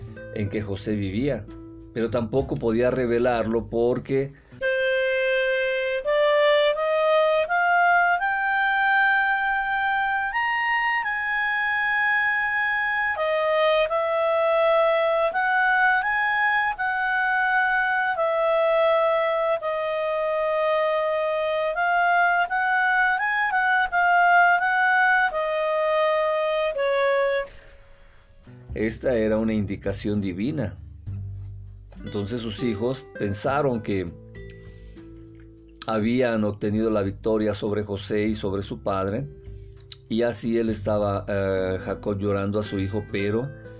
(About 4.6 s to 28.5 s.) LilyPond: \new Staff \with { instrumentName = "clarinet" } { \time 4/4 \tempo 4 = 84 c''2 d''4 dis''4 | f''4 g''2. | ais''4 gis''2. | dis''4 e''2 fis''4 |
gis''4 fis''2 e''4~ | e''4 dis''2. | f''4 fis''4 gis''8 fis''8 f''4 | fis''4 dis''2 cis''4 | }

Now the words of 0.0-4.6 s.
en que José vivía, pero tampoco podía revelarlo porque